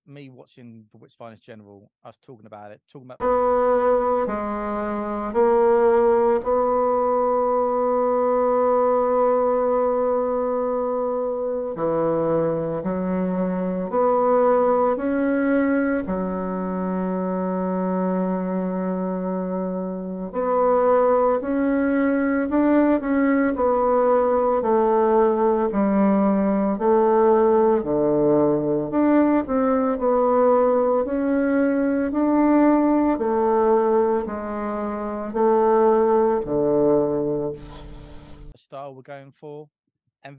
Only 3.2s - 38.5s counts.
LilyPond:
\new Staff \with { instrumentName = "bassoon" } { \time 4/4 \tempo 4 = 56 b4 gis4 ais4 b4~ | b1 | e4 fis4 b4 cis'4 | fis1 |
b4 cis'4 d'8 cis'8 b4 | a4 g4 a4 d4 | d'8 c'8 b4 cis'4 d'4 | a4 gis4 a4 d4 | }